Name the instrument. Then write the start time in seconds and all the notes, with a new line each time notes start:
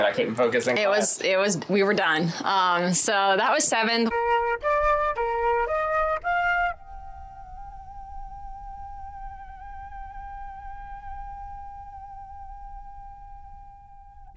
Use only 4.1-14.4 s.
flute
4.10 A#4
4.62 D5
5.16 A#4
5.66 D#5
6.23 F5
6.72 G5